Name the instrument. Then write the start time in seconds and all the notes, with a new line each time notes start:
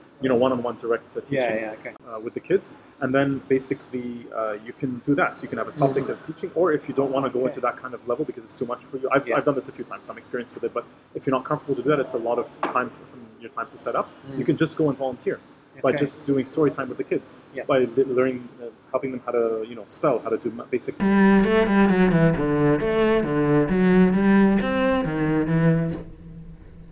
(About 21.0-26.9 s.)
cello
21.00 G3
21.44 A3
21.66 G3
21.89 F#3
22.11 E3
22.36 D3
22.79 A3
23.23 D3
23.69 F#3
24.13 G3
24.62 C4
25.04 D#3
25.46 E3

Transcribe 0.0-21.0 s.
you know one-on-one direct teaching yeah, yeah, okay. uh, with the kids. And then basically uh, you can do that. So you can have a topic Mhm. of teaching, or if you don't want to go Okay. into that kind of level because it's too much for you. I've, Yeah. I've done this a few times. So I'm experienced with it, but if you're not comfortable to do that, it's a lot of time from your time to set up. You Mm. can just go and volunteer by Okay. just doing story time with the kids, Yeah. by learning, uh, helping them how to, you know, spell, how to do ma- basic